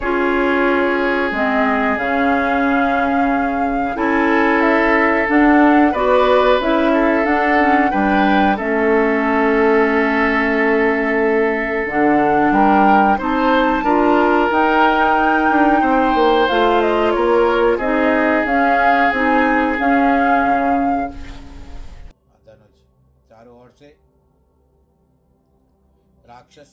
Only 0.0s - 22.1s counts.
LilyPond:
<<
  \new Staff \with { instrumentName = "flute" } { \time 4/4 \tempo 4 = 91 cis''2 dis''4 f''4~ | f''2 gis''4 e''4 | fis''4 d''4 e''4 fis''4 | g''4 e''2.~ |
e''2 fis''4 g''4 | a''2 g''2~ | g''4 f''8 dis''8 cis''4 dis''4 | f''4 gis''4 f''2 | }
  \new Staff \with { instrumentName = "oboe" } { \time 4/4 gis'1~ | gis'2 a'2~ | a'4 b'4. a'4. | b'4 a'2.~ |
a'2. ais'4 | c''4 ais'2. | c''2 ais'4 gis'4~ | gis'1 | }
  \new Staff \with { instrumentName = "clarinet" } { \time 4/4 f'2 c'4 cis'4~ | cis'2 e'2 | d'4 fis'4 e'4 d'8 cis'8 | d'4 cis'2.~ |
cis'2 d'2 | dis'4 f'4 dis'2~ | dis'4 f'2 dis'4 | cis'4 dis'4 cis'2 | }
  \new Staff \with { instrumentName = "bassoon" } { \time 4/4 cis'2 gis4 cis4~ | cis2 cis'2 | d'4 b4 cis'4 d'4 | g4 a2.~ |
a2 d4 g4 | c'4 d'4 dis'4. d'8 | c'8 ais8 a4 ais4 c'4 | cis'4 c'4 cis'4 cis4 | }
>>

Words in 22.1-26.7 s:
धनुज चारों ओर से राक्षस